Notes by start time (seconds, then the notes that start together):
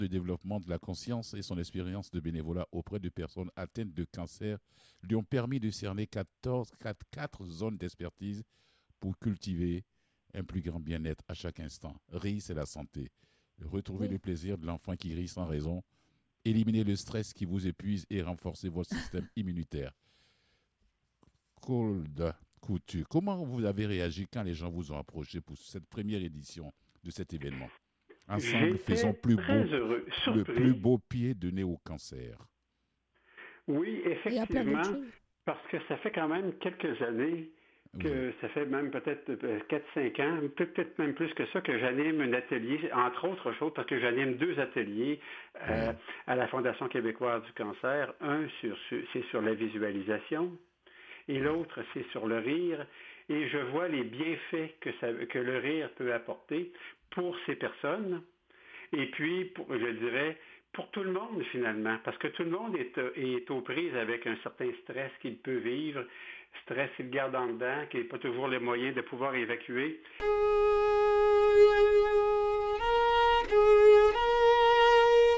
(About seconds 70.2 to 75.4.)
70.20 G#4
72.79 A#4
73.49 G#4
74.14 A#4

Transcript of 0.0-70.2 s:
de développement de la conscience et son expérience de bénévolat auprès de personnes atteintes de cancer lui ont permis de cerner 14, 4, 4 zones d'expertise pour cultiver un plus grand bien-être à chaque instant. Rire, c'est la santé. Retrouver Oui. le plaisir de l'enfant qui rit sans raison. Éliminer le stress qui vous épuise et renforcer votre système immunitaire. Claude Couture, comment vous avez réagi quand les gens vous ont approché pour cette première édition? De cet événement Ensemble, faisons plus beau, heureux, le plus beau pied donné au cancer. Oui, effectivement, parce que ça fait quand même quelques années que ça fait même peut-être euh, 4-5 ans, peut- peut-être même plus que ça, que j'anime un atelier, entre autres choses, parce que j'anime deux ateliers euh, à la Fondation québécoise du cancer. Un, sur, sur- c'est sur la visualisation et l'autre, c'est sur le rire. Et je vois les bienfaits que, le rire peut apporter pour ces personnes. Et puis, je dirais, pour tout le monde finalement, parce que tout le monde est, euh, est aux prises avec un certain stress qu'il peut vivre, stress qu'il garde en dedans, qu'il n'a pas toujours les moyens de pouvoir évacuer.